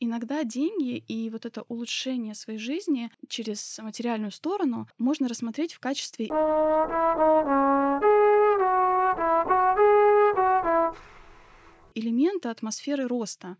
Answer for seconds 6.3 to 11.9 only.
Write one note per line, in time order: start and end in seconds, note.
6.30 6.88 D#4
6.88 7.16 E4
7.16 7.44 D#4
7.44 8.01 C#4
8.01 8.58 G#4
8.58 9.16 F#4
9.17 9.46 E4
9.48 9.76 F#4
9.76 10.34 G#4
10.35 10.63 F#4
10.63 10.92 E4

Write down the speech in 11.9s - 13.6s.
элемента атмосферы роста.